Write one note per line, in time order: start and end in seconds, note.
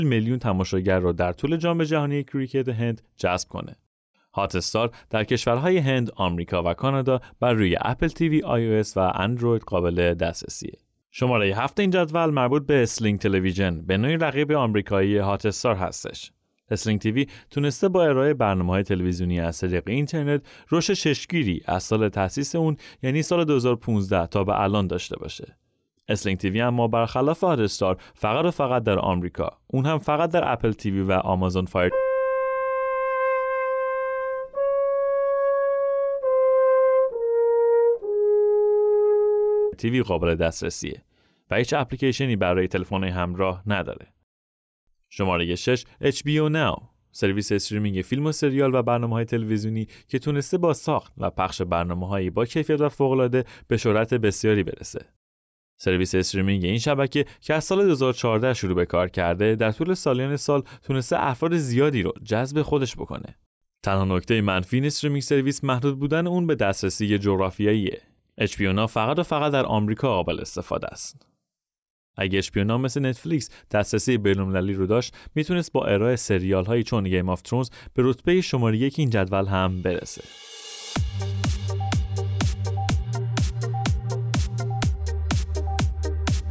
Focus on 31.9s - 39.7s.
31.90 34.50 C5
34.53 36.22 C#5
36.22 37.09 C5
37.11 37.98 A#4
38.02 39.73 G#4